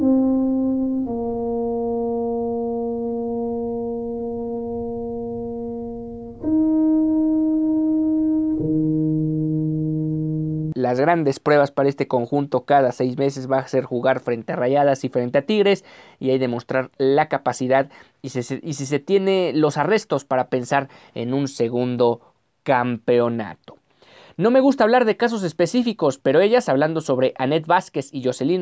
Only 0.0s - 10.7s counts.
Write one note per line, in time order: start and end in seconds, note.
0.00 1.06 C4
1.06 6.41 A#3
6.42 8.57 D#4
8.59 10.72 D#3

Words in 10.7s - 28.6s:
Las grandes pruebas para este conjunto cada seis meses va a ser jugar frente a Rayadas y frente a Tigres y ahí demostrar la capacidad y si se tiene los arrestos para pensar en un segundo campeonato. No me gusta hablar de casos específicos, pero ellas, hablando sobre Annette Vázquez y Jocelyn